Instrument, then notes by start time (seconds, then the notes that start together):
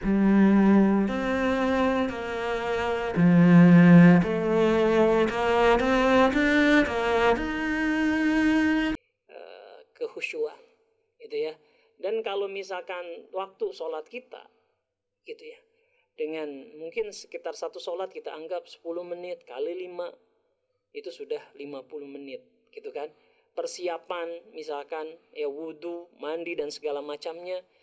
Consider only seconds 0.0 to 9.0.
cello
0.03 G3
1.08 C4
2.09 A#3
3.16 F3
4.22 A3
5.29 A#3
5.79 C4
6.33 D4
6.86 A#3
7.36 D#4